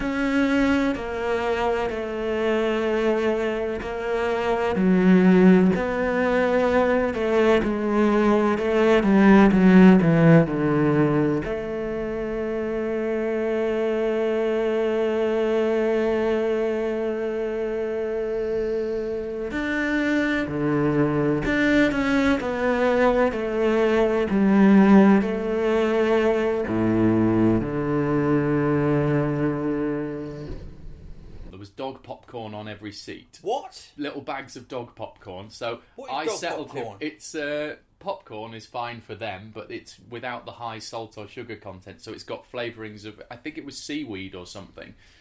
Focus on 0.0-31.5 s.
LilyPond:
\new Staff \with { instrumentName = "cello" } { \time 4/4 \tempo 4 = 63 cis'4 ais4 a2 | ais4 fis4 b4. a8 | gis4 a8 g8 fis8 e8 d4 | a1~ |
a1~ | a8 d'4 d4 d'8 cis'8 b8~ | b8 a4 g4 a4. | a,4 d2. | }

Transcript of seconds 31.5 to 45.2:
There was dog popcorn on every seat. what? Little bags of dog popcorn. So What I dog settled popcorn? him. It's uh, popcorn is fine for them, but it's without the high salt or sugar content. So it's got flavourings of I think it was seaweed or something,